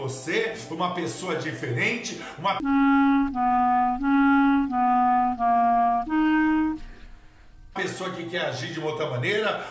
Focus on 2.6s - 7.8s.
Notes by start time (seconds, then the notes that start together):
2.60 C#4
3.31 B3
3.98 C#4
4.68 B3
5.35 A#3
6.06 D#4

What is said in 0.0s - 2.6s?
você uma pessoa diferente, uma